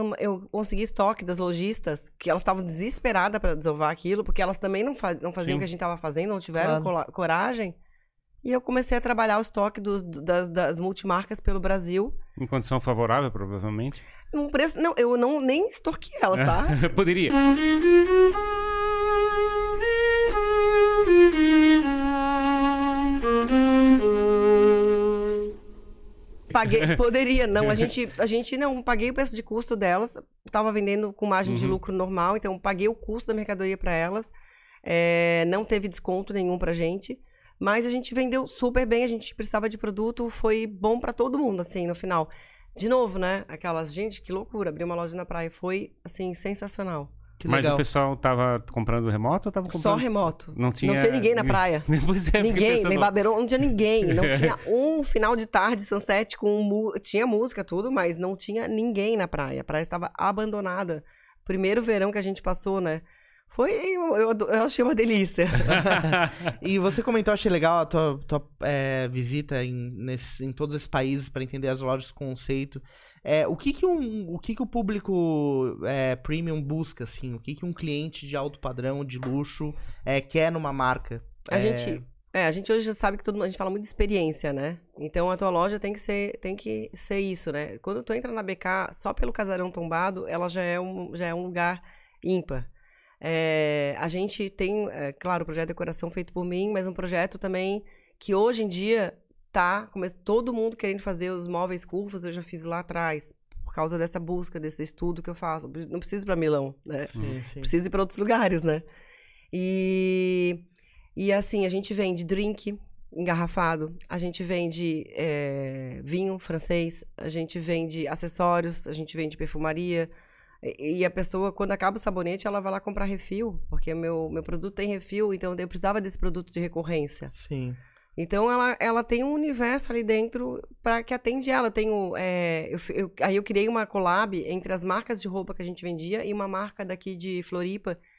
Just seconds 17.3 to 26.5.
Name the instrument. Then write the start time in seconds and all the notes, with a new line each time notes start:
viola
17.30 C#4
17.55 D#4
17.81 F4
18.05 F#4
18.33 G#4
19.81 A#4
20.32 G#4
21.07 F4
21.32 D#4
21.81 C#4
23.22 A#3
23.48 C4
23.99 G#3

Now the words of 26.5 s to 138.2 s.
Paguei, poderia, não. A gente, a gente não paguei o preço de custo delas. Tava vendendo com margem de Uhum. lucro normal, então paguei o custo da mercadoria para elas. É, não teve desconto nenhum pra gente. Mas a gente vendeu super bem, a gente precisava de produto, foi bom pra todo mundo, assim, no final. De novo, né? Aquelas, gente, que loucura, abrir uma loja na praia. Foi, assim, sensacional. Que Mas legal. o pessoal tava comprando remoto ou tava comprando? Só remoto. Não tinha... Não tinha ninguém na praia. pois é, Ninguém, pensando- nem Baberon, não tinha ninguém. Não tinha um final de tarde, sunset, com mu- tinha música, tudo, mas não tinha ninguém na praia. A praia estava abandonada. Primeiro verão que a gente passou, né? Foi, eu, eu, achei uma delícia. E você comentou, achei legal a tua, tua, é, visita em, nesse- em todos esses países para entender as lojas conceito. É, o que que, um, o, que que o público é, premium busca, assim? O que que um cliente de alto padrão, de luxo, é, quer numa marca? A É, gente. É, a gente hoje já sabe que todo mundo, a gente fala muito de experiência, né? Então a tua loja tem que ser, tem que ser isso, né? Quando tu entra na BK, só pelo casarão tombado, ela já é um, já é um lugar ímpar. É, a gente tem, é, claro, o projeto de decoração feito por mim, mas um projeto também que hoje em dia tá todo mundo querendo fazer os móveis curvos, eu já fiz lá atrás, por causa dessa busca, desse estudo que eu faço. Não preciso ir pra Milão, né? Sim, sim. Preciso ir para outros lugares, né? E, e assim, a gente vende drink engarrafado, a gente vende é, vinho francês, a gente vende acessórios, a gente vende perfumaria. E, a pessoa, quando acaba o sabonete, ela vai lá comprar refil, porque meu, meu produto tem refil, então eu precisava desse produto de recorrência. Sim. Então ela, ela tem um universo ali dentro para que atende ela. Eu Tenho, é, eu, eu- aí eu criei uma collab entre as marcas de roupa que a gente vendia e uma marca daqui de Floripa